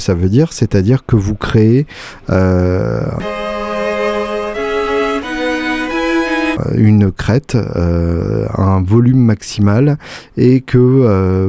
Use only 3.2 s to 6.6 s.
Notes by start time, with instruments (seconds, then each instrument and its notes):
3.20 cello G#3, viola G#4, violin C5 D#5
4.53 cello C#4, viola C#4, violin G#4 E5
5.21 cello B3, viola D#4, violin B4 F#5
5.89 cello E4, viola E4, violin G#5
6.25 viola D#4